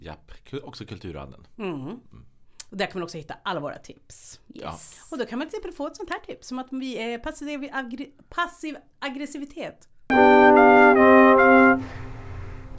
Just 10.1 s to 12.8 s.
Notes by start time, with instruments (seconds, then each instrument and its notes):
10.10 tuba B3, trombone D4, horn G4, trumpet G5
10.55 trumpet F5
10.94 tuba C4, trombone C4, trumpet D#5
11.37 trumpet F5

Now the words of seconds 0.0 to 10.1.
Japp, också Kulturråden. Och där kan man också hitta alla våra tips. Yes. Och då kan man till exempel få ett sånt här tips som att vi är passiv, aggre- passiv aggressivitet.